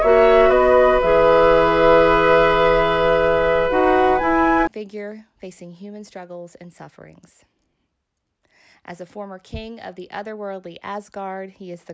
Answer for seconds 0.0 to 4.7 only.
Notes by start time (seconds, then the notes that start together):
0.00 A#3 F#4 C#5 E5
0.49 B3 B4 D#5
1.01 E3 G#4 E5
3.70 D#4 F#4 F#5
4.18 E4 G#5